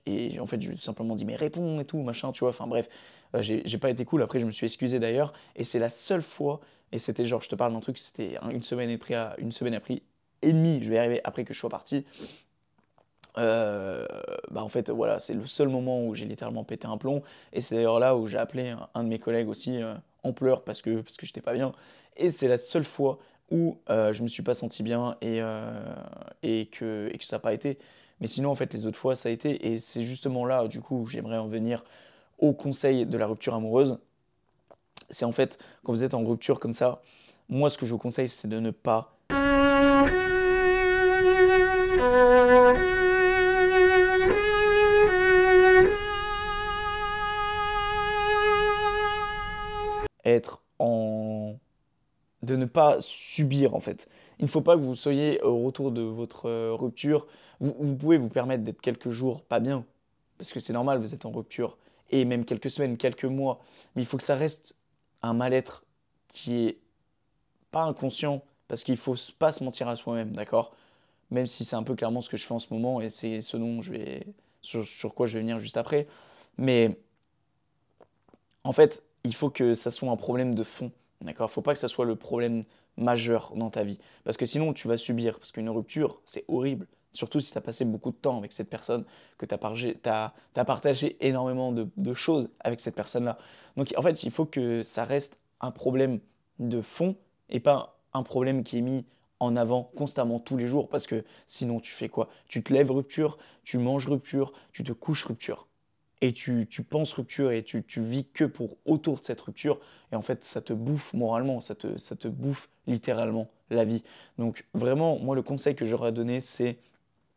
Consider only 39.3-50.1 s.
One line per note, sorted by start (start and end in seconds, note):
39.30 40.07 C#4
40.07 41.98 F#4
41.98 42.75 B3
42.75 44.29 F#4
44.31 45.07 G#4
45.07 45.84 F#4
45.85 50.07 G#4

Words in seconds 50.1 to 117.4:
être en. de ne pas subir, en fait. Il ne faut pas que vous soyez au retour de votre euh, rupture. Vous, vous pouvez vous permettre d'être quelques jours pas bien, parce que c'est normal, vous êtes en rupture et même quelques semaines, quelques mois. Mais il faut que ça reste un mal-être qui est pas inconscient, parce qu'il faut pas se mentir à soi-même, d'accord? Même si c'est un peu clairement ce que je fais en ce moment, et c'est ce dont je vais, sur, quoi je vais venir juste après. Mais en fait, il faut que ça soit un problème de fond, d'accord? Faut pas que ça soit le problème majeur dans ta vie, parce que sinon tu vas subir, parce qu'une rupture, c'est horrible, Surtout si tu as passé beaucoup de temps avec cette personne, que tu as, partagé énormément de, choses avec cette personne-là. Donc en fait, il faut que ça reste un problème de fond et pas un problème qui est mis en avant constamment tous les jours parce que sinon tu fais quoi? Tu te lèves rupture, tu manges rupture, tu te couches rupture. Et tu, penses rupture et tu, tu, vis que pour autour de cette rupture. Et en fait, ça te bouffe moralement, ça te, ça te bouffe littéralement la vie. Donc vraiment, moi, le conseil que j'aurais donné, c'est